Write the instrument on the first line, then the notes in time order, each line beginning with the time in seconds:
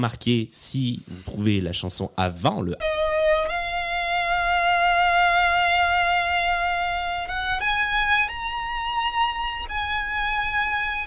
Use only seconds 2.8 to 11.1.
violin
2.80 D#5
3.48 F5
7.27 F#5
7.60 G#5
8.28 A#5
9.68 G#5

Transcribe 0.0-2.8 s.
marquer si vous trouvez la chanson avant le